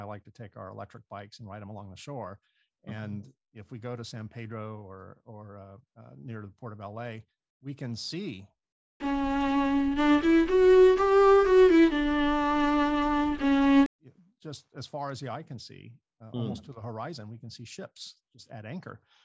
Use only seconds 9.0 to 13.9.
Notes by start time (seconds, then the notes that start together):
9.01 C#4
9.96 D4
10.22 E4
10.48 F#4
10.97 G4
11.45 F#4
11.70 E4
11.90 D4
13.40 C#4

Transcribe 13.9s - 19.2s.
just as far as the eye can see, uh, mm. almost to the horizon, we can see ships just at anchor.